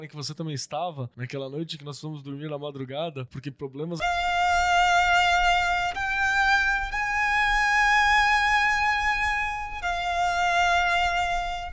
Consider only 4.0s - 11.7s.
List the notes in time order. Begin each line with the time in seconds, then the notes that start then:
4.00 F5
5.94 G5
6.91 G#5
9.82 F5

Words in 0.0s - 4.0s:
em que você também estava, naquela noite que nós fomos dormir na madrugada, porque problemas